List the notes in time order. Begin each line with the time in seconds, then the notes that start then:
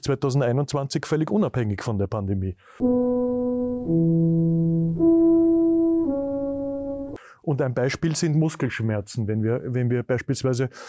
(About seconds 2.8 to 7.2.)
2.80 B3
3.85 E3
4.98 E4
6.04 C#4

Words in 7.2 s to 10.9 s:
Und ein Beispiel sind Muskelschmerzen. Wenn wir, wenn wir beispielsweise